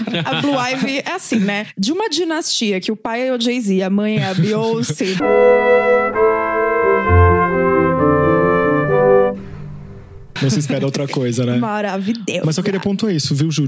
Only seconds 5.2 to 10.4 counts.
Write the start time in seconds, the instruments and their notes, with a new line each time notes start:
5.20 tuba G#3, trombone B3, horn B4, trumpet E5
6.12 tuba A3, trombone E4, horn A4, trumpet C5
6.60 horn A#4
6.83 tuba G3
7.03 tuba F2, trombone F4, horn A4
7.27 tuba F3
7.46 trombone C4, horn G4
7.72 tuba E3
7.98 tuba D3, horn A4, trumpet D5
8.22 tuba E3
8.41 tuba F3
8.63 tuba D3
8.87 tuba G3, trombone B3, horn G4